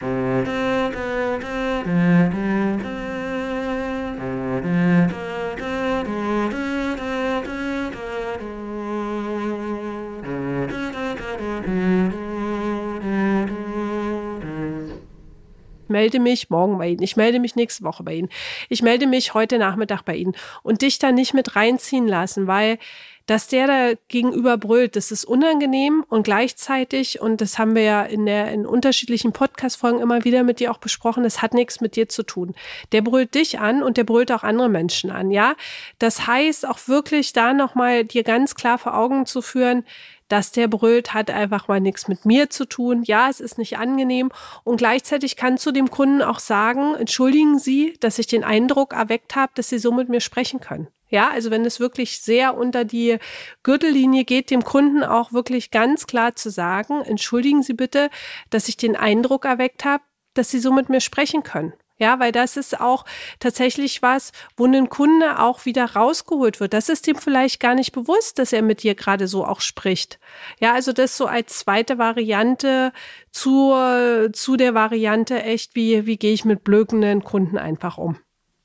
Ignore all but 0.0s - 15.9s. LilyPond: \new Staff \with { instrumentName = "cello" } { \time 4/4 \tempo 4 = 129 c4 c'4 b4 c'4 | f4 g4 c'2~ | c'4 c4 f4 ais4 | c'4 gis4 cis'4 c'4 |
cis'4 ais4 gis2~ | gis2 cis4 cis'8 c'8 | ais8 gis8 fis4 gis2 | g4 gis2 dis4 | }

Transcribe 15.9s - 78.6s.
melde mich morgen bei Ihnen. Ich melde mich nächste Woche bei Ihnen. Ich melde mich heute Nachmittag bei Ihnen und dich da nicht mit reinziehen lassen, weil dass der da gegenüber brüllt, das ist unangenehm und gleichzeitig, und das haben wir ja in der, in unterschiedlichen Podcast-Folgen immer wieder mit dir auch besprochen, das hat nichts mit dir zu tun. Der brüllt dich an und der brüllt auch andere Menschen an, ja. Das heißt auch wirklich da nochmal dir ganz klar vor Augen zu führen, dass der brüllt, hat einfach mal nichts mit mir zu tun. Ja, es ist nicht angenehm. Und gleichzeitig kannst du dem Kunden auch sagen, entschuldigen Sie, dass ich den Eindruck erweckt habe, dass Sie so mit mir sprechen können. Ja, also wenn es wirklich sehr unter die Gürtellinie geht, dem Kunden auch wirklich ganz klar zu sagen, entschuldigen Sie bitte, dass ich den Eindruck erweckt habe, dass Sie so mit mir sprechen können. Ja, weil das ist auch tatsächlich was, wo ein Kunde auch wieder rausgeholt wird. Das ist ihm vielleicht gar nicht bewusst, dass er mit dir gerade so auch spricht. Ja, also das so als zweite Variante zu, zu der Variante echt, wie, wie gehe ich mit blökenden Kunden einfach um.